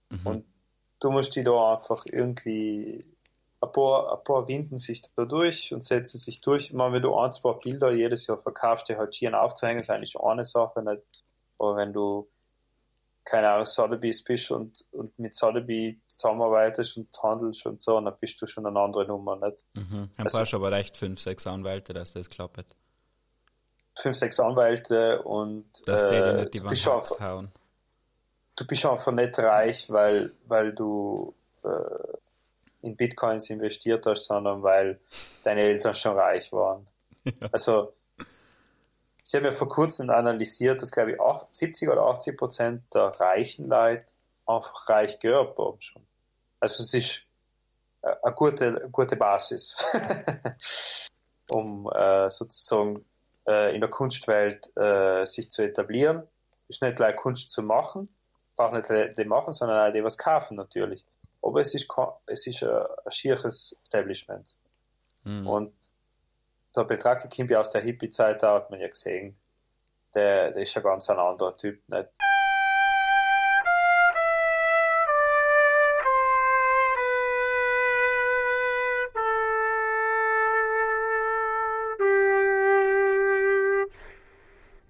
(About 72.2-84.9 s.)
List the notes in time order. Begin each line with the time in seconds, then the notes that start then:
72.20 G5
73.64 F5
74.14 E5
75.06 D5
76.04 C5
76.95 B4
79.14 A4
81.99 G4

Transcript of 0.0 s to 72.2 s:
Und du musst die da einfach irgendwie, ein paar, ein paar winden sich da durch und setzen sich durch. Ich meine, wenn du ein, zwei Bilder jedes Jahr verkaufst, die halt schieren aufzuhängen, ist eigentlich eine Sache, nicht? Aber wenn du, keine Ahnung, Sotheby's bist und, und mit Sotheby zusammenarbeitest und handelst und so, dann bist du schon eine andere Nummer, nicht? Mhm. Dann Also- brauchst du aber echt fünf, sechs Anwälte, dass das klappt. Fünf, sechs Anwälte und Dass die äh, nicht die Wand hauen. Du bist einfach nicht reich, weil, weil du äh, in Bitcoins investiert hast, sondern weil deine Eltern schon reich waren. Also, sie haben ja vor kurzem analysiert, dass, glaube ich, auch 70 oder 80 Prozent der reichen Leute einfach reich geerbt haben schon. Also, es ist äh, eine gute, gute Basis, um äh, sozusagen äh, in der Kunstwelt äh, sich zu etablieren. Ist nicht gleich Kunst zu machen, braucht nicht die- machen, sondern auch die was kaufen natürlich. Aber es ist, es ist ein, ein schieres Establishment. Mhm. Und der Betrag kommt ja aus der Hippie-Zeit, da hat man ja gesehen. Der, der ist ja ganz ein anderer Typ, nicht?